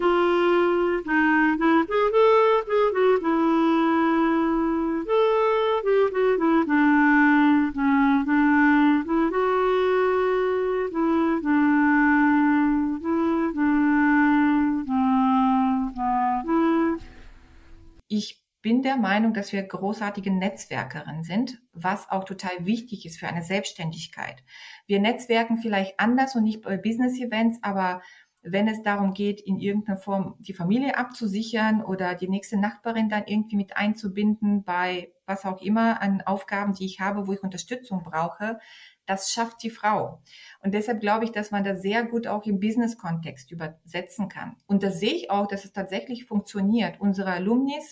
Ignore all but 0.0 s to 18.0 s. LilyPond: \new Staff \with { instrumentName = "clarinet" } { \time 4/4 \tempo 4 = 113 f'2 dis'4 e'8 gis'8 | a'4 gis'8 fis'8 e'2~ | e'4. a'4. g'8 fis'8 | e'8 d'2 cis'4 d'8~ |
d'4 e'8 fis'2~ fis'8~ | fis'8 e'4 d'2~ d'8~ | d'8 e'4 d'2~ d'8 | c'2 b4 e'4 | }